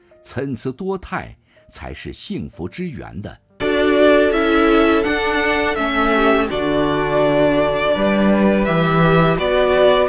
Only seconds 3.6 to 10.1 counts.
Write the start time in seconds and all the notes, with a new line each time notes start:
3.60 D4 F#4 A4 D5
4.31 C#4 E4 E5
5.03 D4 F#5
5.75 A3 C#4 E5
6.14 G4
6.49 D3 D4 F#4 D5
7.93 G3 B4
8.64 E3 G4 E5
9.37 B3 F#4 D5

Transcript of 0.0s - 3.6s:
参差多态。才是幸福之源的